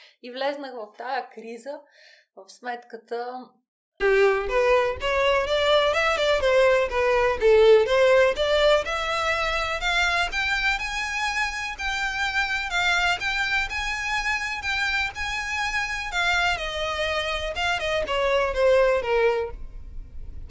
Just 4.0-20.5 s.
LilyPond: \new Staff \with { instrumentName = "violin" } { \time 4/4 \tempo 4 = 124 g'4 b'4 cis''4 d''4 | e''8 d''8 c''4 b'4 a'4 | c''4 d''4 e''2 | f''4 g''4 gis''2 |
g''2 f''4 g''4 | gis''2 g''4 gis''4~ | gis''4 f''4 dis''2 | f''8 dis''8 cis''4 c''4 ais'4 | }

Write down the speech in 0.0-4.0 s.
и влезнах в тая криза, в сметката